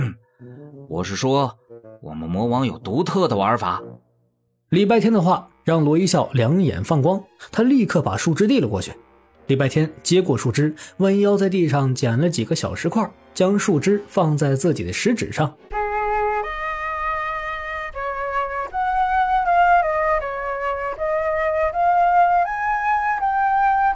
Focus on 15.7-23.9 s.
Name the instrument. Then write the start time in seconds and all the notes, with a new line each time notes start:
flute
15.72 G#4
16.43 D#5
17.93 C#5
18.71 F#5
19.45 F5
19.82 D#5
20.20 C#5
20.97 D#5
21.72 F5
22.44 G#5
23.20 G5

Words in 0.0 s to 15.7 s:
我是说，我们魔王有独特的玩法。礼拜天的话让罗一笑两眼放光，他立刻把树枝递了过去。礼拜天接过树枝，弯腰在地上捡了几个小石块，将树枝放在自己的食指上，